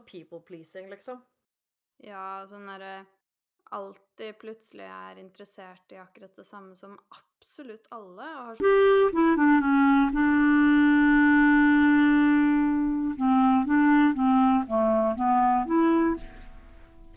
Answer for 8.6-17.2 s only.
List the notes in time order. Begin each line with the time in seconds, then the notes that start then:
8.60 G4
9.12 E4
9.36 D4
9.60 C#4
10.12 D4
13.15 C4
13.65 D4
14.13 C4
14.66 A3
15.15 B3
15.65 E4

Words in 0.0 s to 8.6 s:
people pleasing, liksom. Ja, sånn derre Alltid plutselig er interessert i akkurat det samme som absolutt alle, og har